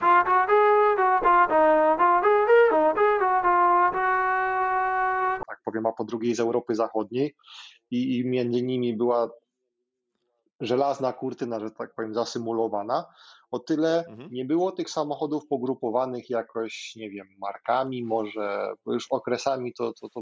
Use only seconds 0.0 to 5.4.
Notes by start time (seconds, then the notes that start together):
0.01 F4
0.26 F#4
0.48 G#4
0.97 F#4
1.24 F4
1.49 D#4
1.98 F4
2.22 G#4
2.47 A#4
2.70 D#4
2.96 G#4
3.20 F#4
3.43 F4
3.93 F#4